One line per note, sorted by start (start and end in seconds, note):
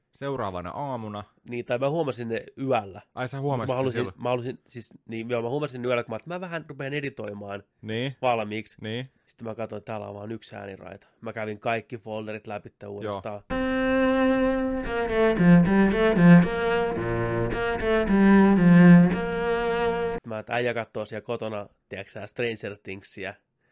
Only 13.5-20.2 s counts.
13.50 14.84 C4
14.85 15.09 A#3
15.09 15.36 A3
15.38 15.65 F3
15.66 15.92 G3
15.92 16.16 A3
16.16 16.42 F3
16.42 16.96 A#3
16.97 17.51 A#2
17.52 17.79 A#3
17.80 18.07 A3
18.08 18.56 G3
18.56 19.10 F3
19.13 20.18 A#3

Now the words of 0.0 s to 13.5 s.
seuraavana aamuna. niin, tai mä huomasin ne yöllä. Ai sä Mä huomasit sen halusin, silloin? mä halusin, siis, niin, joo, mä huomasin yöllä, kun mä, että mä vähän rupean editoimaan Niin, valmiiksi. niin. Sitten mä katsoin, että täällä on vain yksi ääniraita. Mä kävin kaikki folderit läpi uudestaan.